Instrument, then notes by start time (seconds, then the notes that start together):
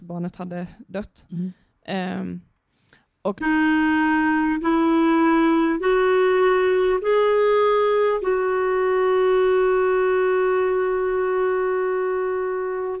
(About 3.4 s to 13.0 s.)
clarinet
3.41 D#4
4.61 E4
5.79 F#4
7.01 G#4
8.21 F#4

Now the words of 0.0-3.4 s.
barnet hade dött. Mm. Ehm, och